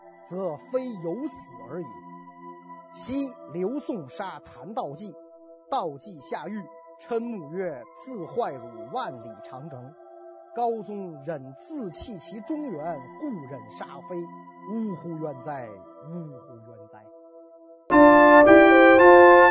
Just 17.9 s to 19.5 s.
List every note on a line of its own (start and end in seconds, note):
17.90 18.45 D4
17.90 18.44 F4
17.90 18.69 D5
17.90 18.45 A5
18.45 19.00 E4
18.45 18.98 G4
18.45 18.99 G5
18.69 19.50 C5
18.98 19.50 F4
18.98 19.50 A5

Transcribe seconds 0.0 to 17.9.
则非有死而已。昔刘宋杀谭道济，道济下狱，嗔目曰：“自坏汝万里长城。”高宗忍自弃其中原，故忍杀非。呜呼冤哉！呜呼冤哉！